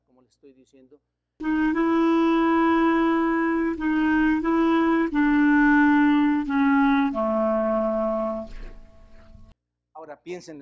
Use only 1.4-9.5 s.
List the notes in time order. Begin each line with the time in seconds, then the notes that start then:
1.40 D#4
1.73 E4
3.77 D#4
4.41 E4
5.11 D4
6.45 C#4
7.12 A3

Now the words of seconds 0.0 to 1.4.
como le estoy diciendo.